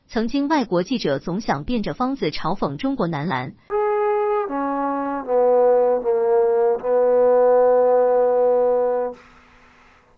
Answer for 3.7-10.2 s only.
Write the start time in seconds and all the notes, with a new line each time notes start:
3.70 G#4
4.48 C#4
5.24 B3
6.01 A#3
6.80 B3